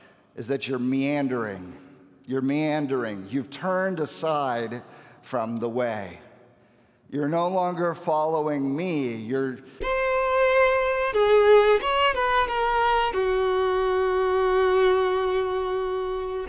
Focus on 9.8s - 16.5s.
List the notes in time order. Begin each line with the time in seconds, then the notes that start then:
9.82 C5
11.13 G#4
11.81 C#5
12.14 B4
12.47 A#4
13.13 F#4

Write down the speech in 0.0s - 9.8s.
is that you're meandering. You're meandering. You've turned aside from the way. You're no longer following me. You're,